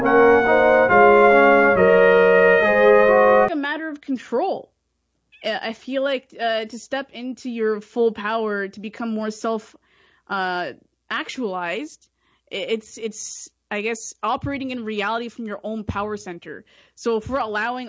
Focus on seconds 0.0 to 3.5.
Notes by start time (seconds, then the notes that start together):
0.00 A#3 C#4 A#4 F#5
0.46 D#4 C5
0.88 G#3 F4 C#5 F5
1.31 C#4
1.74 F#3 A#4 D#5
2.61 G#3 G#4 C5
3.07 F#4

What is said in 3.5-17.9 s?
a matter of control. Uh, I feel like, uh, to step into your full power, to become more self, uh, actualized, it's, it's, I guess, operating in reality from your own power center. So if we're allowing